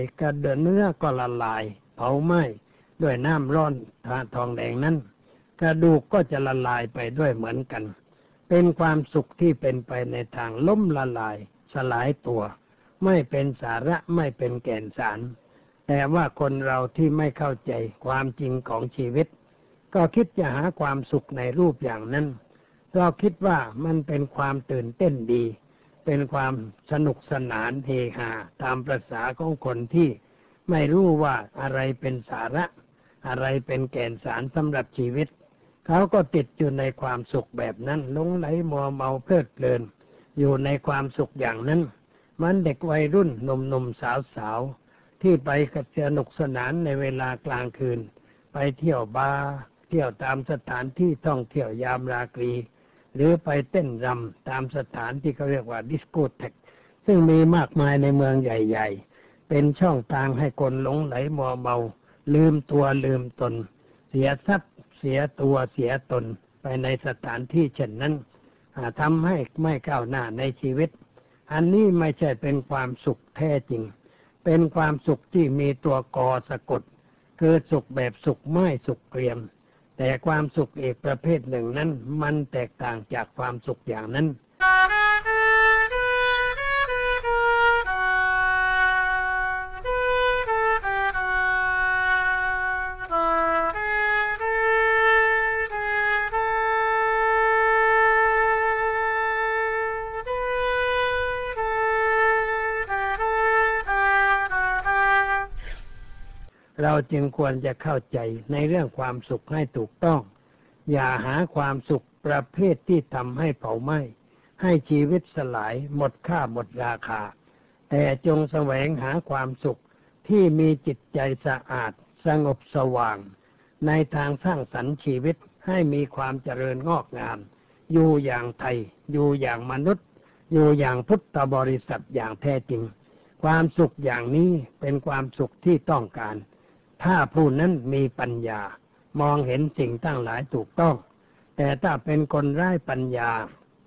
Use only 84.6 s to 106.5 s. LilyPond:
\new Staff \with { instrumentName = "oboe" } { \time 4/4 \tempo 4 = 92 fis'8 gis'8 a'4 b'4 cis''8 b'8 | ais'4 fis'2. | b'4 a'8 g'8 fis'2~ | fis'4 e'4 gis'4 a'4~ |
a'4 gis'4 a'2~ | a'1 | b'2 a'2 | g'8 a'4 g'4 fis'8 g'4 | }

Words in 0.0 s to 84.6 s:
กระเดือเนื้อก็ละลายเผาไหม้ด้วยน้ำร้อนทองแดงนั้นกระดูกก็จะละลายไปด้วยเหมือนกันเป็นความสุขที่เป็นไปในทางล้มละลายสลายตัวไม่เป็นสาระไม่เป็นแก่นสารแต่ว่าคนเราที่ไม่เข้าใจความจริงของชีวิตก็คิดจะหาความสุขในรูปอย่างนั้นเราคิดว่ามันเป็นความตื่นเต้นดีเป็นความสนุกสนานเฮฮาตามประษาของคนที่ไม่รู้ว่าอะไรเป็นสาระอะไรเป็นแก่นสารสำหรับชีวิตเขาก็ติดอยู่ในความสุขแบบนั้นลงไหลมัวเมาเพลิดเพลินอยู่ในความสุขอย่างนั้นมันเด็กวัยรุ่นหนุ่มๆสาวๆที่ไปกับสนุกสนานในเวลากลางคืนไปเที่ยวบาร์เที่ยวตามสถานที่ท่องเที่ยวยามราตรีหรือไปเต้นรำตามสถานที่เขาเรียกว่าดิสโกเทคซึ่งมีมากมายในเมืองใหญ่ๆ เป็นช่องทางให้คนหลงไหลมัวเมาลืมตัวลืมตนเสียทรัพย์ เสียตัวเสียตนไปในสถานที่เช่นนั้นทำให้ไม่ก้าวหน้าในชีวิตอันนี้ไม่ใช่เป็นความสุขแท้จริงเป็นความสุขที่มีตัวกอสะกดคือสุขแบบสุขไม่สุขเกรียมแต่ความสุขอีกประเภทหนึ่งนั้นมันแตกต่างจากความสุขอย่างนั้น